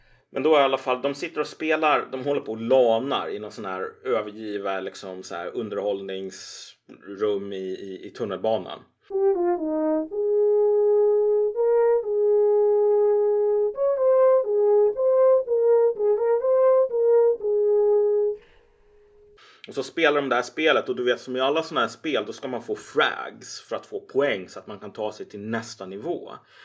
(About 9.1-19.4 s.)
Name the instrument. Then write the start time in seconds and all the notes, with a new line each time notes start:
horn
9.10 G4
9.34 F4
9.57 D#4
10.10 G#4
11.54 A#4
12.03 G#4
13.74 C#5
13.97 C5
14.43 G#4
14.95 C5
15.46 A#4
15.95 G#4
16.17 A#4
16.40 C5
16.90 A#4
17.40 G#4